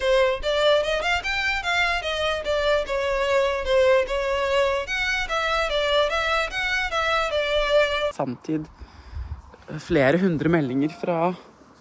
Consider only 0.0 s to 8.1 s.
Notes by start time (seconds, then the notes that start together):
0.00 C5
0.42 D5
0.83 D#5
1.02 F5
1.23 G5
1.63 F5
2.02 D#5
2.44 D5
2.86 C#5
3.64 C5
4.07 C#5
4.86 F#5
5.29 E5
5.69 D5
6.09 E5
6.50 F#5
6.90 E5
7.30 D5